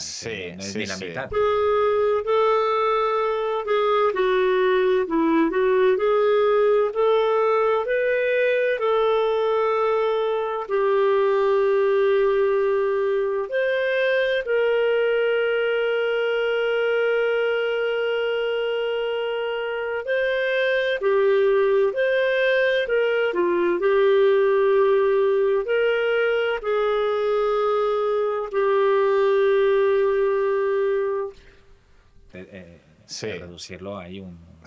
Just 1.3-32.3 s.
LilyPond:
\new Staff \with { instrumentName = "clarinet" } { \time 4/4 \tempo 4 = 64 gis'4 a'4. gis'8 fis'4 | e'8 fis'8 gis'4 a'4 b'4 | a'2 g'2~ | g'4 c''4 ais'2~ |
ais'1 | c''4 g'4 c''4 ais'8 f'8 | g'2 ais'4 gis'4~ | gis'4 g'2. | }